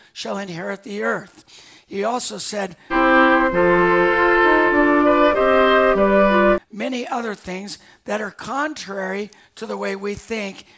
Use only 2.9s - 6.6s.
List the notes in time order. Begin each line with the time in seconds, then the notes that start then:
2.90 C4 E4 G4 C5
3.51 F3 F4 A4
4.10 F4
4.44 D#4
4.71 D4 D5
5.05 B4
5.33 C4 G4 C5 D#5
5.94 G3 B4 D5
6.29 F4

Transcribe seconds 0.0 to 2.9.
shall inherit the earth. He also said